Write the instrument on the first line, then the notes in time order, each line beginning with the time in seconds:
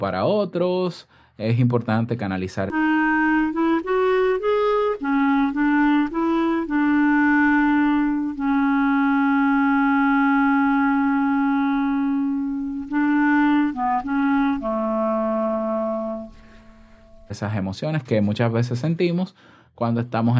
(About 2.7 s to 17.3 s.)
clarinet
2.70 D#4
3.52 E4
3.83 F#4
4.39 G#4
5.00 C#4
5.52 D4
6.10 E4
6.66 D4
8.35 C#4
12.88 D4
13.73 B3
14.03 C#4
14.59 A3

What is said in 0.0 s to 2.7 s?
para otros. Es importante canalizar